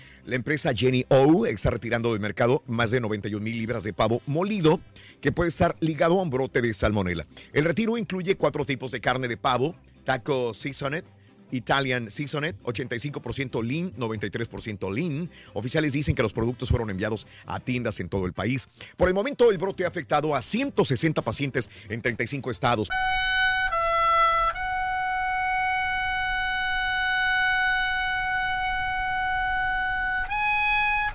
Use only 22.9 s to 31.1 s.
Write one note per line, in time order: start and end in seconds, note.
22.90 23.71 F#5
23.71 24.53 E5
24.54 30.28 F#5
30.28 31.10 G#5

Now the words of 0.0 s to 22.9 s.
La empresa Jenny O está retirando del mercado más de 91 mil libras de pavo molido que puede estar ligado a un brote de salmonela. El retiro incluye cuatro tipos de carne de pavo, taco seasoned, Italian Seasoned, 85% lean, 93% lean. Oficiales dicen que los productos fueron enviados a tiendas en todo el país. Por el momento, el brote ha afectado a 160 pacientes en 35 estados.